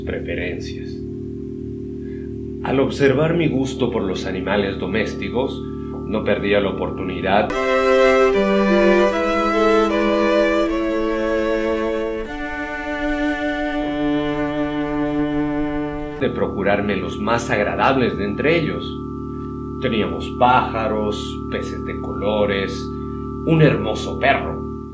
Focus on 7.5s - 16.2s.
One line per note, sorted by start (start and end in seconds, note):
7.50 8.32 C4
7.50 8.68 G4
7.50 8.32 C5
7.50 8.30 E5
8.32 9.12 G3
8.32 9.51 B4
8.32 9.12 D5
8.68 9.08 F4
9.10 10.67 G#3
9.10 12.25 E4
9.10 9.89 E5
9.52 9.90 A4
9.89 10.68 B4
9.89 10.68 D5
10.67 12.25 A3
10.67 16.20 A4
10.67 12.27 C#5
12.25 16.19 D4
12.25 13.83 D4
12.25 16.20 F#5
13.87 16.20 D3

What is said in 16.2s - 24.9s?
de procurarme los más agradables de entre ellos, Teníamos pájaros, peces de colores, un hermoso perro,